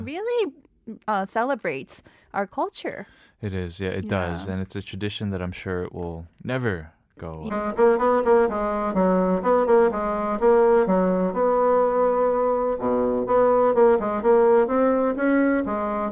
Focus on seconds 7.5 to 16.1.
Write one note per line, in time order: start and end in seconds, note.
7.50 7.72 G#3
7.76 7.98 A#3
7.98 8.22 B3
8.24 8.48 A#3
8.49 8.94 G#3
8.94 9.42 F#3
9.42 9.66 B3
9.66 9.90 A#3
9.91 10.39 G#3
10.40 10.86 A#3
10.86 11.33 F#3
11.33 12.77 B3
12.78 13.26 B2
13.26 13.74 B3
13.74 13.98 A#3
13.99 14.22 G#3
14.22 14.67 A#3
14.67 15.15 C4
15.16 15.64 C#4
15.65 16.11 G#3